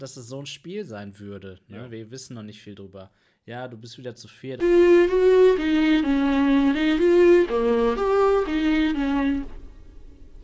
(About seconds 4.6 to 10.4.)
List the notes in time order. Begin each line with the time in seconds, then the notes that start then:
4.60 F4
5.08 F#4
5.57 D#4
6.03 C#4
6.74 D#4
6.98 F4
7.49 A#3
7.96 G4
8.46 D#4
8.94 C#4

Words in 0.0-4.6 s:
dass es so ein Spiel sein würde. Ne? Ja. Wir wissen noch nicht viel drüber. Ja, du bist wieder zu viert